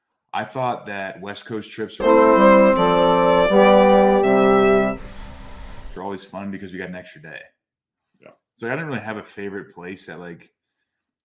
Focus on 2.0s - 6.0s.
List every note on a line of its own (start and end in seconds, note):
2.00 2.36 A3
2.00 3.49 C4
2.00 2.74 E4
2.00 2.75 C5
2.36 2.73 G3
2.75 3.49 F3
2.75 3.48 A4
2.75 4.23 D5
3.48 4.22 G3
3.48 4.22 B3
3.48 4.96 G4
4.22 4.96 C3
4.22 4.96 G3
4.22 4.97 E5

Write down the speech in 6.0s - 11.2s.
are always fun because we got an extra day. Yeah. So I didn't really have a favorite place that like